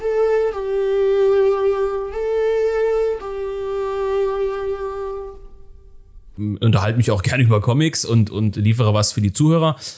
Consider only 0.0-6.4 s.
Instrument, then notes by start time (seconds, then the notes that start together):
viola
0.00 A4
0.52 G4
2.12 A4
3.20 G4